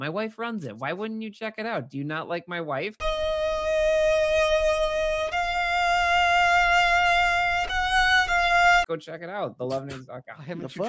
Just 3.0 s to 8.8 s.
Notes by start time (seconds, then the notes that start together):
3.00 D#5
5.31 F5
7.68 F#5
8.27 F5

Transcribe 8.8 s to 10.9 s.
Go check it out. The Why TheLoveNerds.com. haven't The you fuck?